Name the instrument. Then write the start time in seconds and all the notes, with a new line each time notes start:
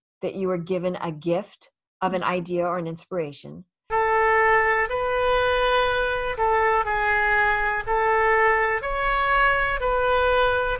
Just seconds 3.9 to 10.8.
oboe
3.90 A4
4.89 B4
6.37 A4
6.85 G#4
7.86 A4
8.81 C#5
9.80 B4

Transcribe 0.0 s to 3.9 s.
that you were given a gift of an mm. idea or an inspiration